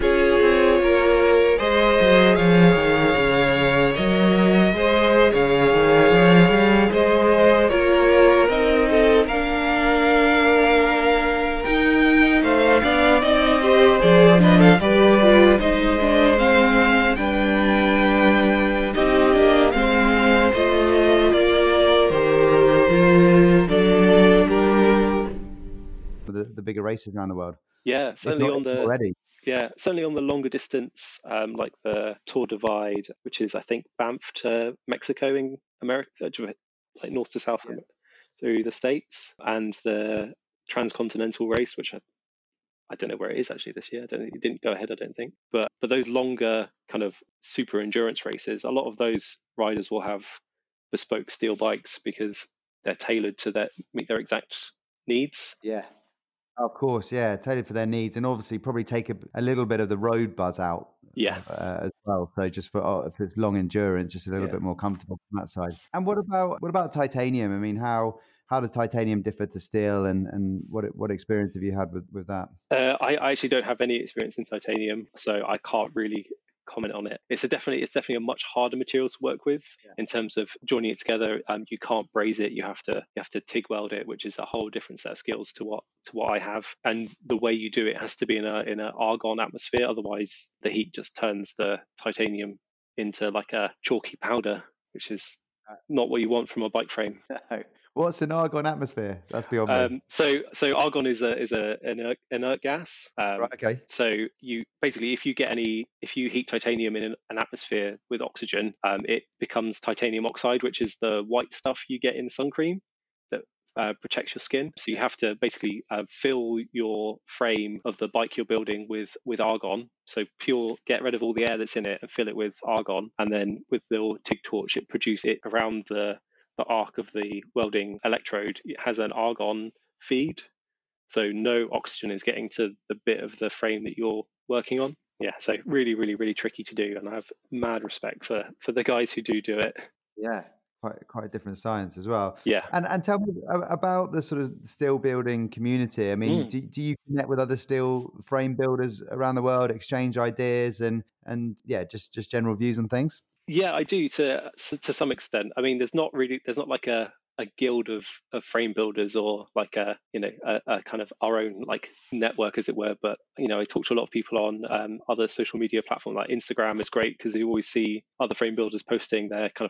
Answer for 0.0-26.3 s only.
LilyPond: <<
  \new Staff \with { instrumentName = "violin" } { \time 4/4 \tempo 4 = 76 cis''2 dis''4 f''4~ | f''4 dis''4.~ dis''16 f''4~ f''16~ | f''8. dis''4 cis''4 dis''4 f''16~ | f''2~ f''8. g''4 f''16~ |
f''8. dis''4 d''8 dis''16 f''16 d''4 dis''16~ | dis''8. f''4 g''2~ g''16 | dis''4 f''4 dis''4 d''4 | c''2 d''4 ais'4 | }
  \new Staff \with { instrumentName = "violin" } { \time 4/4 gis'4 ais'4 c''4 cis''4~ | cis''2 c''8. cis''4~ cis''16~ | cis''8. c''4 ais'4. a'8 ais'16~ | ais'2.~ ais'8. c''16~ |
c''16 d''4 c''4 b'16 a'16 b'4 c''16~ | c''4.~ c''16 b'2~ b'16 | g'4 c''2 ais'4~ | ais'2 a'4 g'4 | }
  \new Staff \with { instrumentName = "viola" } { \time 4/4 f'2 gis'2~ | gis'4 ais'4 gis'2~ | gis'4.~ gis'16 f'4 dis'4 d'16~ | d'2~ d'8. dis'4~ dis'16~ |
dis'16 d'8 dis'8 g'8 gis'8 d'8 g'8 f'8 dis'16~ | dis'16 d'8 c'4 d'2~ d'16 | dis'8 d'8 c'4 f'2 | g'4 f'4 d'2 | }
  \new Staff \with { instrumentName = "cello" } { \time 4/4 cis'8 c'8 ais4 gis8 fis8 f8 dis8 | cis4 fis4 gis8. cis8 dis8 f16~ | f16 g8 gis4 ais4 c'4 ais16~ | ais2~ ais8. dis'4 a16~ |
a16 b8 c'4 f4 g4 gis16~ | gis4.~ gis16 g2~ g16 | c'8 ais8 gis4 a4 ais4 | dis4 f4 fis4 g4 | }
>>